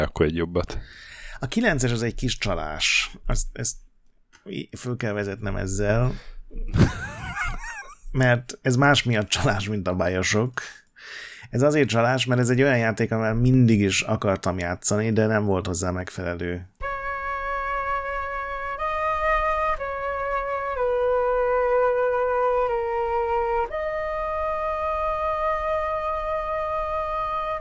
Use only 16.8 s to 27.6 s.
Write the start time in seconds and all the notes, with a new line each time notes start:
16.81 C#5
18.78 D#5
19.78 C#5
20.76 B4
22.68 A#4
23.69 D#5